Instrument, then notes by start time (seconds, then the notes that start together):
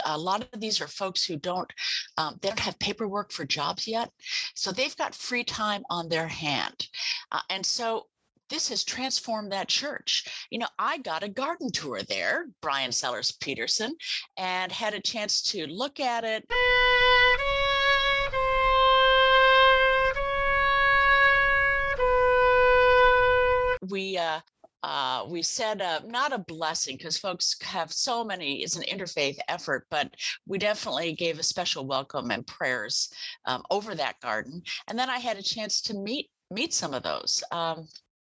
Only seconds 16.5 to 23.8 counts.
oboe
16.50 B4
17.38 C#5
18.32 C5
20.14 C#5
21.98 B4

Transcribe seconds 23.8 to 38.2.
We uh, uh, we said uh, not a blessing because folks have so many it's an interfaith effort but we definitely gave a special welcome and prayers um, over that garden and then i had a chance to meet meet some of those um,